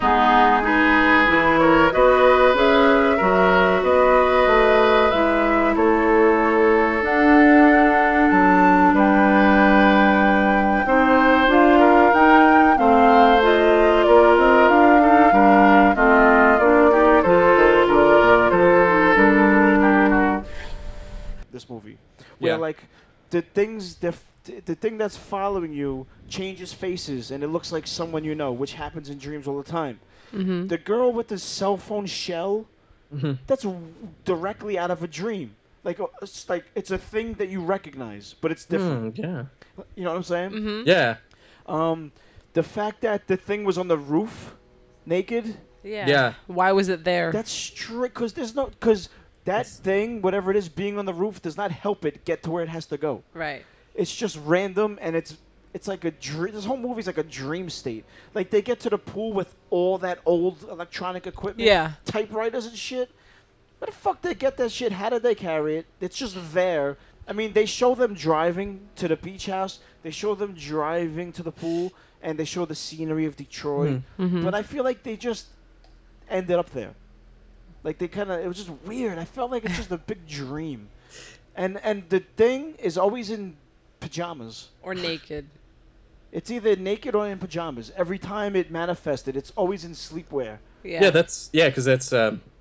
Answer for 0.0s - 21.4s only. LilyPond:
<<
  \new Staff \with { instrumentName = "flute" } { \time 4/4 \tempo 4 = 94 gis'4 b'4. cis''8 dis''4 | e''2 dis''2 | e''4 cis''2 fis''4~ | fis''4 a''4 g''2~ |
g''2 f''4 g''4 | f''4 dis''4 d''8 dis''8 f''4~ | f''4 dis''4 d''4 c''4 | d''4 c''4 ais'2 | }
  \new Staff \with { instrumentName = "oboe" } { \time 4/4 dis'4 gis'4. ais'8 b'4~ | b'4 ais'4 b'2~ | b'4 a'2.~ | a'2 b'2~ |
b'4 c''4. ais'4. | c''2 ais'4. a'8 | ais'4 f'4. g'8 a'4 | ais'4 a'2 g'8 fis'8 | }
  \new Staff \with { instrumentName = "clarinet" } { \time 4/4 b4 dis'4 e'4 fis'4 | gis'4 fis'2. | e'2. d'4~ | d'1~ |
d'4 dis'4 f'4 dis'4 | c'4 f'2~ f'8 dis'8 | d'4 c'4 d'8 dis'8 f'4~ | f'4. dis'8 d'2 | }
  \new Staff \with { instrumentName = "bassoon" } { \time 4/4 gis2 e4 b4 | cis'4 fis4 b4 a4 | gis4 a2 d'4~ | d'4 fis4 g2~ |
g4 c'4 d'4 dis'4 | a2 ais8 c'8 d'4 | g4 a4 ais4 f8 dis8 | d8 ais,8 f4 g2 | }
>>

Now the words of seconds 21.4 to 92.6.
This movie, where Yeah. like the things the f- the thing that's following you changes faces, and it looks like someone you know, which happens in dreams all the time. Mm-hmm. The girl with the cell phone shell, Mhm. that's w- directly out of a dream. Like uh, it's like it's a thing that you recognize, but it's different. Hmm, yeah. You know what I'm saying? Mm-hmm. Yeah. Um, the fact that the thing was on the roof, naked, Yeah. Yeah. Why was it there? that's strict. Cause there's no, cause that That's- thing, whatever it is, being on the roof does not help it get to where it has to go. right. It's just random, and it's it's like a dream. This whole movie's like a dream state. Like they get to the pool with all that old electronic equipment, Yeah. typewriters and shit. Where the fuck they get that shit? How did they carry it? It's just there. I mean, they show them driving to the beach house. They show them driving to the pool, and they show the scenery of Detroit. Mm-hmm. But I feel like they just ended up there. Like they kind of, it was just weird. I felt like it's just a big dream, and and the thing is always in pajamas. or naked. It's either naked or in pajamas. Every time it manifested, it's always in sleepwear. Yeah. Yeah, that's yeah, because that's um,